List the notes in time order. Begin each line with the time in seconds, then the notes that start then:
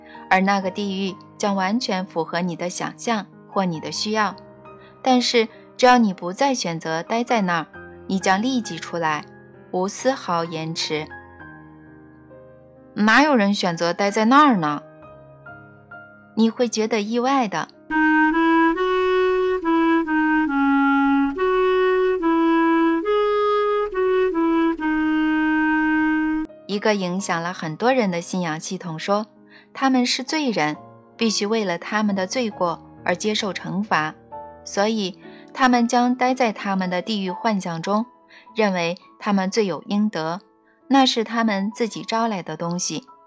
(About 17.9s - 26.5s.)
17.90 D#4
18.32 E4
18.74 F#4
19.62 E4
20.04 D#4
20.46 C#4
21.35 F#4
22.19 E4
23.02 G#4
23.92 F#4
24.31 E4
24.78 D#4